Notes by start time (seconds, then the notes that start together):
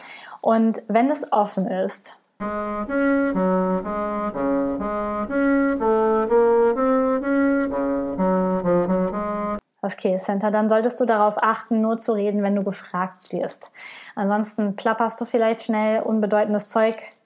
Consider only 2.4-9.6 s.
2.40 G#3
2.87 C#4
3.34 F#3
3.83 G#3
4.33 C#3
4.78 G#3
5.28 C#4
5.79 A3
6.28 A#3
6.74 C4
7.20 C#4
7.69 C#3
8.17 F#3
8.63 F3
8.87 F#3
9.11 G#3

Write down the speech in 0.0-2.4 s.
Und wenn es offen ist,